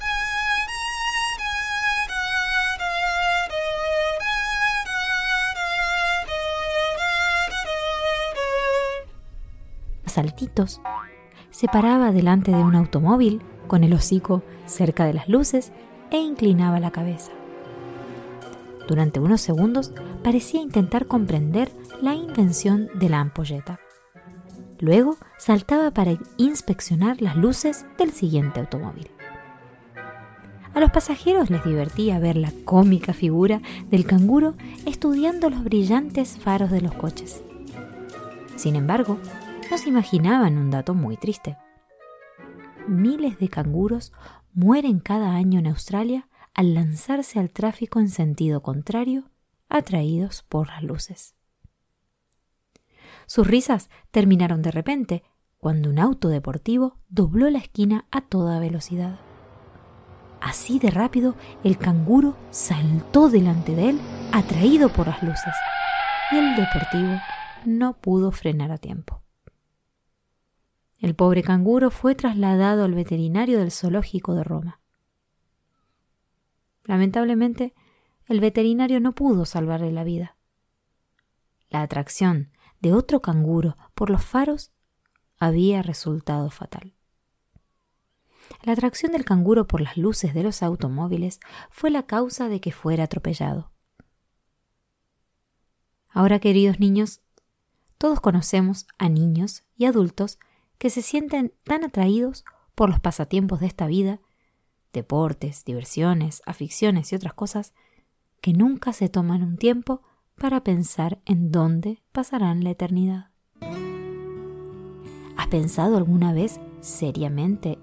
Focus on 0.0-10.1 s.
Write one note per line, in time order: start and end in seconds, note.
0.00 0.68 G#5
0.68 1.37 A#5
1.38 2.07 G#5
2.08 2.78 F#5
2.79 3.49 F5
3.49 4.19 D#5
4.19 4.85 G#5
4.85 5.55 F#5
5.55 6.24 F5
6.27 6.97 D#5
6.97 7.49 F5
7.50 7.64 F#5
7.64 8.34 D#5
8.34 9.04 C#5